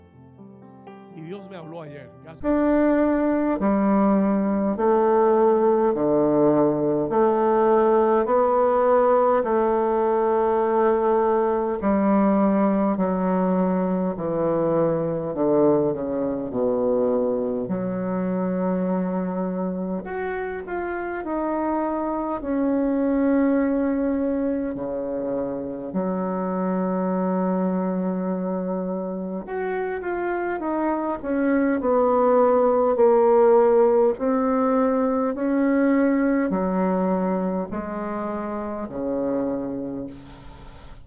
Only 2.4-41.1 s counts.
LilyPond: \new Staff \with { instrumentName = "bassoon" } { \time 4/4 \tempo 4 = 51 d'4 g4 a4 d4 | a4 b4 a2 | g4 fis4 e4 d8 cis8 | b,4 fis2 fis'8 f'8 |
dis'4 cis'2 cis4 | fis2. fis'8 f'8 | dis'8 cis'8 b4 ais4 c'4 | cis'4 fis4 gis4 cis4 | }